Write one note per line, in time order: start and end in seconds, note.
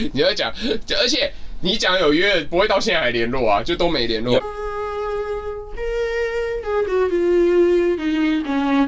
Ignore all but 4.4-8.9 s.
4.40 5.74 G#4
5.77 6.63 A#4
6.63 6.86 G#4
6.87 7.09 F#4
7.09 7.98 F4
7.98 8.42 D#4
8.45 8.87 C#4